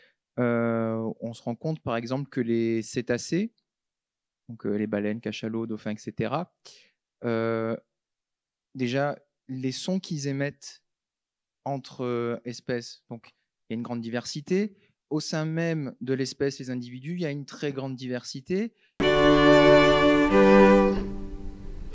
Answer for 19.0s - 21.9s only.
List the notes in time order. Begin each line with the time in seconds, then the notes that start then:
19.00 D3 D4 F#4 D5
20.30 G3 G4 B4